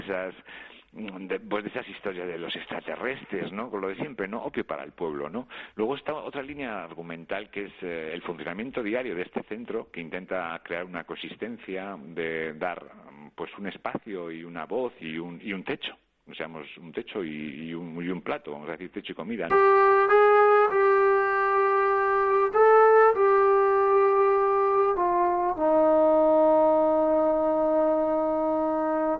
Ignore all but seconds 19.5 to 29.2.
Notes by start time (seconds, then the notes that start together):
19.50 G4
20.08 G#4
20.70 G4
22.53 A4
23.14 G4
24.95 F4
25.56 D#4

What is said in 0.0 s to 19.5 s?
esas de, pues de esas historias de los extraterrestres, ¿no? Con lo de siempre, ¿no? Opio para el pueblo, ¿no? Luego está otra línea argumental que es eh, el funcionamiento diario de este centro que intenta crear una coexistencia, de dar pues un espacio y una voz y un, y un techo seamos un techo y, un, y, un, plato, vamos a decir techo y comida,